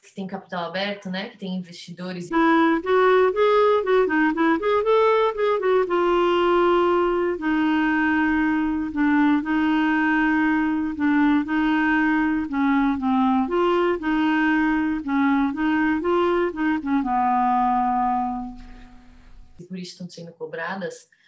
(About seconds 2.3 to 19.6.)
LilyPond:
\new Staff \with { instrumentName = "clarinet" } { \time 4/4 \tempo 4 = 118 e'4 fis'4 gis'4 fis'8 dis'8 | e'8 gis'8 a'4 gis'8 fis'8 f'4~ | f'2 dis'2~ | dis'4 d'4 dis'2~ |
dis'4 d'4 dis'2 | cis'4 c'4 f'4 dis'4~ | dis'4 cis'4 dis'4 f'4 | dis'8 cis'8 b2. | }